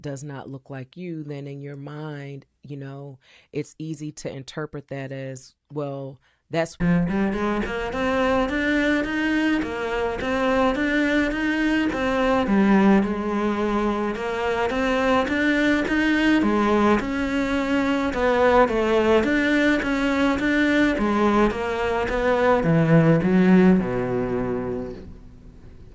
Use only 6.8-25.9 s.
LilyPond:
\new Staff \with { instrumentName = "cello" } { \time 4/4 \tempo 4 = 106 f8 g8 gis8 ais8 c'4 d'4 | dis'4 ais4 c'4 d'4 | dis'4 c'4 g4 gis4~ | gis4 ais4 c'4 d'4 |
dis'4 gis4 cis'2 | b4 a4 d'4 cis'4 | d'4 gis4 ais4 b4 | e4 fis4 b,2 | }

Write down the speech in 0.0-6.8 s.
does not look like you, then in your mind, you know, it's easy to interpret that as, well, that's